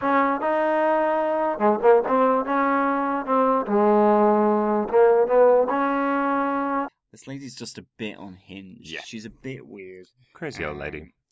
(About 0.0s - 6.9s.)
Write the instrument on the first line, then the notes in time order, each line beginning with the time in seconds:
trombone
0.01 C#4
0.40 D#4
1.58 G#3
1.82 A#3
2.07 C4
2.45 C#4
3.25 C4
3.66 G#3
4.89 A#3
5.27 B3
5.69 C#4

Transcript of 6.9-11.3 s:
this lady's just a bit unhinged. Yeah. she's a bit weird Crazy old lady. um,